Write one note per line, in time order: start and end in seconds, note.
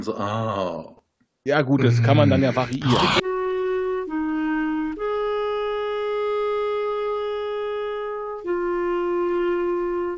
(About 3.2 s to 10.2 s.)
3.20 4.07 F#4
4.07 4.94 D#4
4.96 8.44 G#4
8.44 10.17 F4